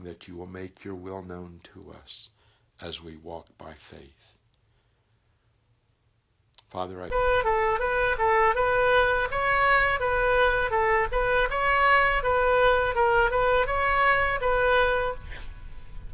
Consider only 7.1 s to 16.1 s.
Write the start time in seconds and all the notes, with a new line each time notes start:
7.10 B4
7.44 A4
7.79 B4
8.18 A4
8.54 B4
9.31 C#5
9.99 B4
10.70 A4
11.11 B4
11.50 C#5
12.23 B4
12.95 A#4
13.30 B4
13.66 C#5
14.40 B4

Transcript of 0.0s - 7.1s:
that you will make your will known to us as we walk by faith. Father, I